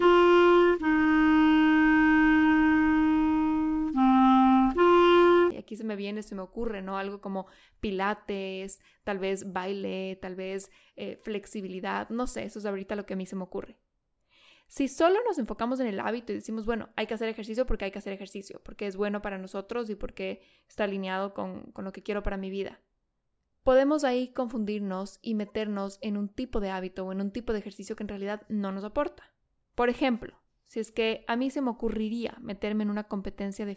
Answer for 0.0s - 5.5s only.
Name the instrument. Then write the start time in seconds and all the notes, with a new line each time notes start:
clarinet
0.00 F4
0.79 D#4
3.93 C4
4.75 F4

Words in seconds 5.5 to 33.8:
Y aquí se me viene, se me ocurre, ¿no? Algo como pilates, tal vez baile, tal vez eh, flexibilidad, no sé, eso es ahorita lo que a mí se me ocurre. Si solo nos enfocamos en el hábito y decimos, bueno, hay que hacer ejercicio porque hay que hacer ejercicio, porque es bueno para nosotros y porque está alineado con, con lo que quiero para mi vida. Podemos ahí confundirnos y meternos en un tipo de hábito o en un tipo de ejercicio que en realidad no nos aporta. Por ejemplo, si es que a mí se me ocurriría meterme en una competencia de